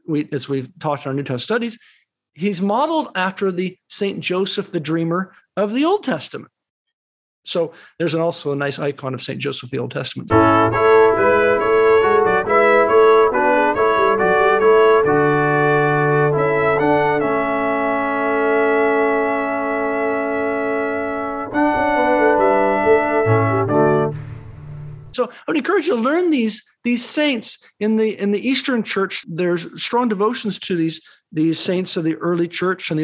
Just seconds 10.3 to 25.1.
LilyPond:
<<
  \new Staff \with { instrumentName = "trumpet" } { \time 4/4 \tempo 4 = 139 a'4 cis''4 b'4 cis''4~ | cis''8 d''8 e''4 cis''4 b'4 | cis''4 d''4 cis''4 d''4~ | d''2 e''4 fis''4 |
e''1~ | e''1~ | e''2 fis''2 | e''2. d''4 | }
  \new Staff \with { instrumentName = "horn" } { \time 4/4 e'4 a'4 b'4 a'4~ | a'4 b'4 a'4 fis'8 gis'8 | a'1~ | a'1~ |
a'1~ | a'1~ | a'2. b'4~ | b'4 a'4. g'8 fis'4 | }
  \new Staff \with { instrumentName = "trombone" } { \time 4/4 cis'4 e'2. | fis'4 e'2 d'4 | e'4 fis'4 e'4 fis'4~ | fis'2 e'4 d'4 |
cis'1~ | cis'1~ | cis'2 d'2~ | d'2 cis'4 a4 | }
  \new Staff \with { instrumentName = "tuba" } { \time 4/4 a,4 a4 gis4 a4 | gis8 fis8 gis4 a4 b4 | a8 g8 fis8 g8 a4 d4~ | d2 cis'4 d'4 |
a1~ | a1~ | a2 d'8 cis'8 b8 a8 | g4 a4 a,4 d4 | }
>>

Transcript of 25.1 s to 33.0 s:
So I would encourage you to learn these these saints in the in the Eastern Church. There's strong devotions to these these saints of the early church and the